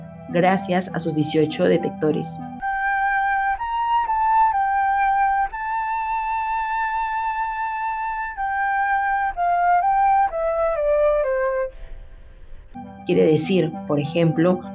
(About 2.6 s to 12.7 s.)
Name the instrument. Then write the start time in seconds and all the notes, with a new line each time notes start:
flute
2.60 G5
3.58 A#5
4.06 A5
4.52 G5
5.51 A5
8.36 G5
9.35 F5
9.81 G5
10.30 E5
10.76 D5
11.23 C5